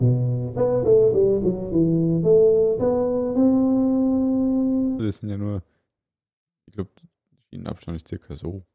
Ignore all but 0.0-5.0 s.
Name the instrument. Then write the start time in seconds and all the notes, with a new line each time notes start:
tuba
0.00 B2
0.56 B3
0.84 A3
1.13 G3
1.43 F#3
1.71 E3
2.23 A3
2.79 B3
3.35 C4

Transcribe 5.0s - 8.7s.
das sind ja nur, ich glaube, der Schienenabstand ist circa so.